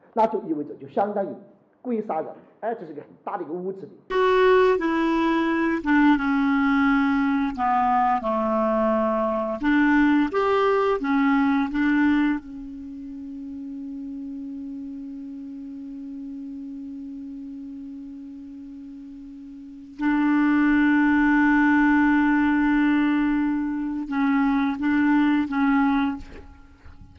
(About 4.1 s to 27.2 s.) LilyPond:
\new Staff \with { instrumentName = "clarinet" } { \time 4/4 \tempo 4 = 87 fis'4 e'4. d'8 cis'4~ | cis'4 b4 a2 | d'4 g'4 cis'4 d'4 | cis'1~ |
cis'1~ | cis'2. d'4~ | d'1~ | d'4 cis'4 d'4 cis'4 | }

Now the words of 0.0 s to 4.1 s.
那就意味着就相当于故意杀人，哎，这是一个很大的一个屋子里，